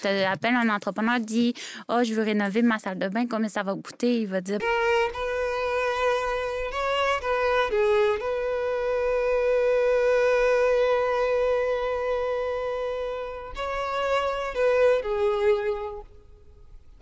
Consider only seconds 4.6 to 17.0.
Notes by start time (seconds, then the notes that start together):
4.60 A#4
5.13 B4
6.71 C#5
7.21 B4
7.70 G#4
8.20 B4
13.55 C#5
14.54 B4
15.02 G#4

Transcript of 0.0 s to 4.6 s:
appelles un entrepreneur, dit Oh, je veux rénover ma salle de bain, combien ça va coûter Il va dire